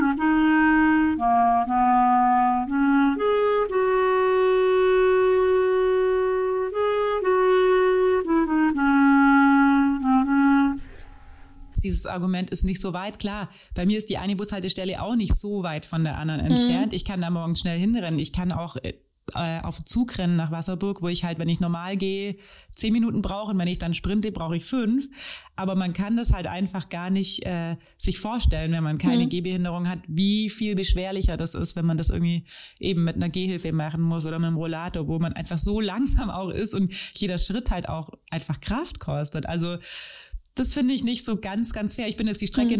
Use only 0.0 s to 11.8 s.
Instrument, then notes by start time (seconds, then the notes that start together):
clarinet
0.00 C#4
0.17 D#4
1.17 A#3
1.66 B3
2.67 C#4
3.16 G#4
3.69 F#4
6.71 G#4
7.21 F#4
8.24 E4
8.45 D#4
8.74 C#4
9.99 C4
10.23 C#4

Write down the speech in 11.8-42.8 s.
Dieses Argument ist nicht so weit. Klar, bei mir ist die eine Bushaltestelle auch nicht so weit von der anderen mhm. entfernt. Ich kann da morgens schnell hinrennen. Ich kann auch äh, auf Zug rennen nach Wasserburg, wo ich halt, wenn ich normal gehe, zehn Minuten brauche und wenn ich dann sprinte, brauche ich fünf. Aber man kann das halt einfach gar nicht äh, sich vorstellen, wenn man keine mhm. Gehbehinderung hat, wie viel beschwerlicher das ist, wenn man das irgendwie eben mit einer Gehhilfe machen muss oder mit einem Rollator, wo man einfach so langsam auch ist und jeder Schritt halt auch einfach Kraft kostet. Also das finde ich nicht so ganz, ganz fair. Ich bin jetzt die Strecke mhm.